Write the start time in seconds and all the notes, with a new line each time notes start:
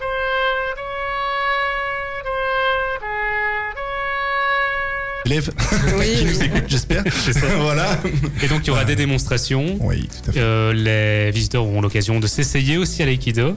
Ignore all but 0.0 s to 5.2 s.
0.00 C5
0.76 C#5
2.24 C5
3.01 G#4
3.75 C#5